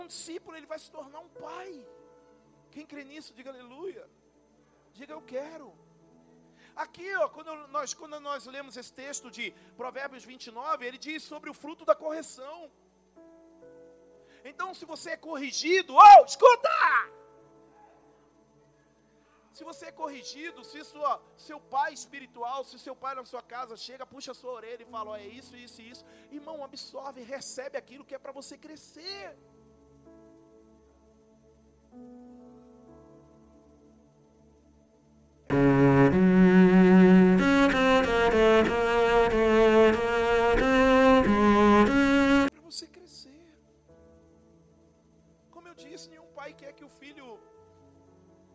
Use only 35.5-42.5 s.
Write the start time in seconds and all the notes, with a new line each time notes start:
35.50 C#3
36.11 F#3
37.39 C#4
37.72 C4
38.04 A#3
38.31 A3
38.67 A#3
39.31 A3
39.94 A#3
40.59 C4
41.25 G#3
41.86 C#4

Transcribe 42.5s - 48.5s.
para você crescer. Como eu disse, nenhum pai quer que o filho